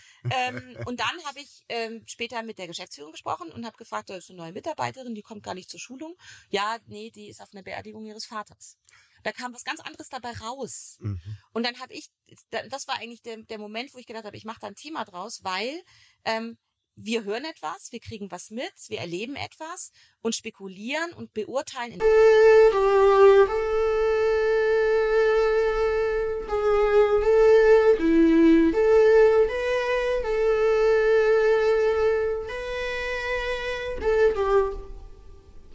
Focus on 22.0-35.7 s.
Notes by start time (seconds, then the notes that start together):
22.00 A4
22.72 G4
23.47 A4
26.48 G#4
27.22 A4
27.98 E4
28.73 A4
29.48 B4
30.23 A4
32.48 B4
34.01 A4
34.35 G4